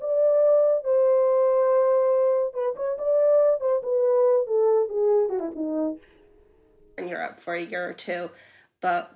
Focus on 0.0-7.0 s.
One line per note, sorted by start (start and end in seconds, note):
0.00 0.84 D5
0.84 2.53 C5
2.53 2.74 B4
2.75 2.97 C#5
2.98 3.60 D5
3.60 3.81 C5
3.83 4.46 B4
4.46 4.88 A4
4.88 5.29 G#4
5.29 5.39 F#4
5.39 5.50 E4
5.55 5.98 D#4